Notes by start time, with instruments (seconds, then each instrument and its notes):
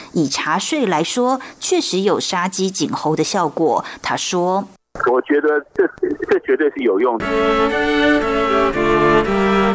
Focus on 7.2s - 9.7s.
7.20 cello A3 C#4, violin A4, oboe E5
7.70 cello D4, oboe F#5
8.18 cello A3 C#4, oboe E5
8.48 violin G4
8.73 cello D3 A3, violin F4, oboe D5
9.24 cello G3 A#3, violin G4, oboe E5